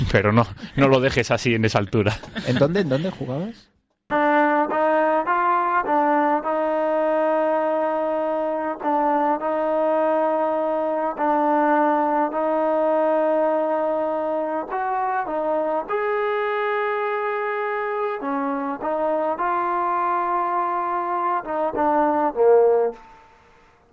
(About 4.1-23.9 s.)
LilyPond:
\new Staff \with { instrumentName = "trombone" } { \time 4/4 \tempo 4 = 102 d'4 dis'4 f'4 d'4 | dis'1 | d'4 dis'2. | d'2 dis'2~ |
dis'2 fis'4 dis'4 | gis'1 | cis'4 dis'4 f'2~ | f'4. dis'8 d'4 ais4 | }